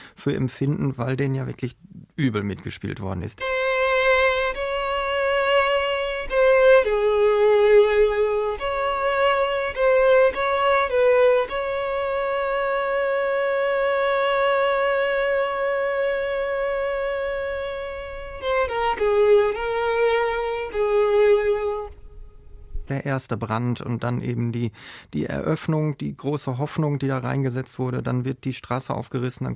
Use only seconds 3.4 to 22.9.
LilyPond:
\new Staff \with { instrumentName = "violin" } { \time 4/4 \tempo 4 = 104 c''2 cis''2~ | cis''4 c''4 gis'2~ | gis'4 cis''2 c''4 | cis''4 b'4 cis''2~ |
cis''1~ | cis''1~ | cis''2 c''8 ais'8 gis'4 | ais'2 gis'2 | }